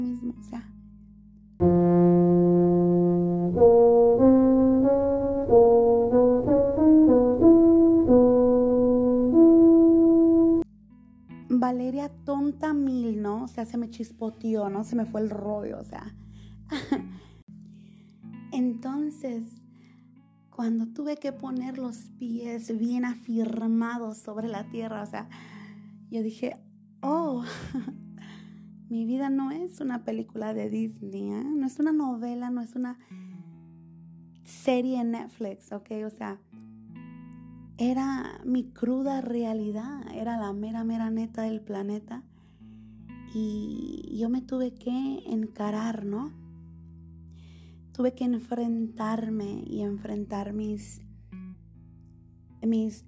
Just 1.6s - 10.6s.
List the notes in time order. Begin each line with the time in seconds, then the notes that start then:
1.60 F3
3.56 A#3
4.18 C4
4.82 C#4
5.49 A#3
6.10 B3
6.47 C#4
6.77 D#4
7.07 B3
7.41 E4
8.07 B3
9.32 E4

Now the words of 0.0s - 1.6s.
mismo, o sea,